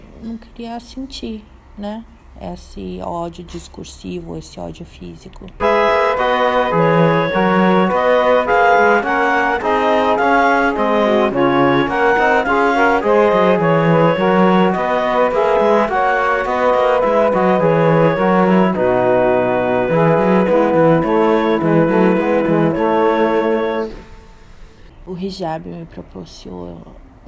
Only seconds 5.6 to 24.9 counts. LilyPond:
<<
  \new Staff \with { instrumentName = "clarinet" } { \time 4/4 \tempo 4 = 105 e''4 dis''4 cis''2 | dis''4 f''4 fis''4 dis''4 | f''4 dis''4 cis''4 fis''4 | f''4 dis''4 cis''2 |
dis''4 e''4 fis''4 dis''4 | e''8 dis''8 cis''2 b'4~ | b'2. cis''4 | b'2 cis''2 | }
  \new Staff \with { instrumentName = "saxophone" } { \time 4/4 b'2. ais'4 | b'2 ais'4 gis'4~ | gis'4. fis'8 f'4 ais'4 | gis'8 ais'8 c''4 cis''8 b'8 ais'4 |
b'2 cis''4 b'4~ | b'2 ais'4 fis'4~ | fis'4 gis'4 e'2~ | e'1 | }
  \new Staff \with { instrumentName = "trombone" } { \time 4/4 gis'4 fis'4 gis'4 fis'4~ | fis'4 gis'4 cis'4 dis'4 | cis'4 c'4 cis'4. dis'8 | f'8 fis'8 gis'2 fis'4~ |
fis'4 gis'4 fis'2 | e'8 fis'8 gis'4 fis'8 e'8 dis'4~ | dis'4 e'4 b4 a4 | gis8 a8 b8 gis8 a2 | }
  \new Staff \with { instrumentName = "cello" } { \time 4/4 gis8 ais8 b4 e4 fis4 | b4 ais8 gis8 ais4 c'4 | cis'4 gis4 cis4 ais8 c'8 | cis'4 gis8 fis8 e4 fis4 |
b4 ais8 gis8 ais4 b8 ais8 | gis8 fis8 e4 fis4 b,4~ | b,4 e8 fis8 gis8 e8 a4 | e8 fis8 gis8 e8 a2 | }
>>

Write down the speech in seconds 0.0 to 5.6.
não queria sentir, né? Esse ódio discursivo, esse ódio físico.